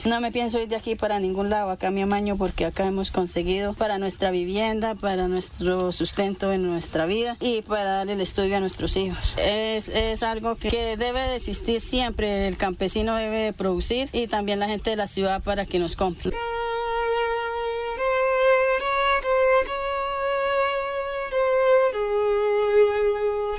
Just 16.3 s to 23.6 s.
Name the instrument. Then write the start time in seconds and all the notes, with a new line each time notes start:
violin
16.32 A#4
17.97 C5
18.80 C#5
19.22 C5
19.66 C#5
21.31 C5
21.92 G#4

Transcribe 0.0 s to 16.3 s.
No me pienso ir de aquí para ningún lado, acá mi amaño porque acá hemos conseguido para nuestra vivienda, para nuestro sustento en nuestra vida y para darle el estudio a nuestros hijos. Es, es algo que, que debe de existir siempre. El campesino debe producir y también la gente de la ciudad para que nos compre.